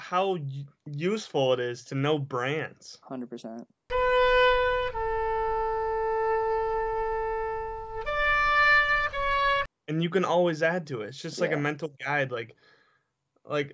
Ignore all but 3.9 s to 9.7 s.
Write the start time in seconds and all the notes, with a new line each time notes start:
3.90 B4
4.92 A4
8.05 D5
9.12 C#5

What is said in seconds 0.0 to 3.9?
how useful it is to know brands. Hundred percent.